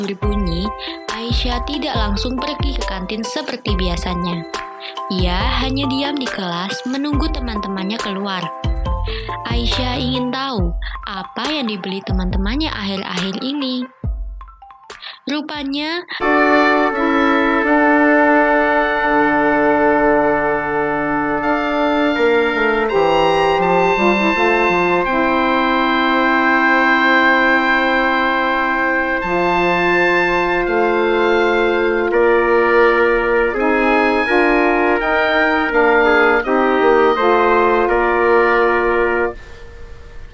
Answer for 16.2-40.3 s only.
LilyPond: <<
  \new Staff \with { instrumentName = "oboe" } { \time 4/4 \tempo 4 = 83 d''4 e''4 fis''2~ | fis''2.~ fis''16 f''8.~ | f''4~ f''16 ais''4 a''4.~ a''16~ | a''16 g''2.~ g''8.~ |
g''2 a''2 | f''2 d''2 | gis''2 g''4 f''4 | dis''2 d''2 | }
  \new Staff \with { instrumentName = "trumpet" } { \time 4/4 a'1~ | a'1~ | a'16 ais'4 c''2~ c''8.~ | c''1~ |
c''1~ | c''2 ais'2 | gis'4 ais'2~ ais'8 gis'8 | g'4 c''4 ais'2 | }
  \new Staff \with { instrumentName = "saxophone" } { \time 4/4 fis'4 e'4 d'2~ | d'1~ | d'4~ d'16 g'4. f'16 e'16 f'8.~ | f'16 e'2.~ e'8.~ |
e'2 f'2~ | f'1 | dis'4 f'4 dis'4 d'4 | dis'4 f'2. | }
  \new Staff \with { instrumentName = "bassoon" } { \time 4/4 d'4 cis'4 d'2 | d2.~ d16 d'8.~ | d'16 ais8 a8 e4 f8 g8 a8 f16~ | f16 c'2.~ c'8.~ |
c'2 f2 | a2 ais2 | c'4 d'4 dis'4 ais4 | c'8 ais8 a4 ais2 | }
>>